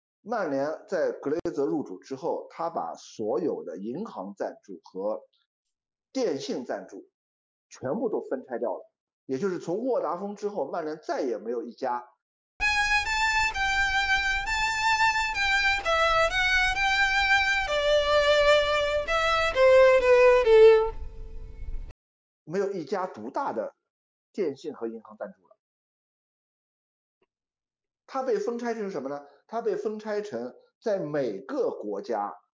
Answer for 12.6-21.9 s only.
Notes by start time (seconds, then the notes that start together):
12.60 G#5
13.05 A5
13.54 G5
14.45 A5
15.34 G5
15.85 E5
16.30 F#5
16.75 G5
17.67 D5
19.07 E5
19.54 C5
20.00 B4
20.44 A4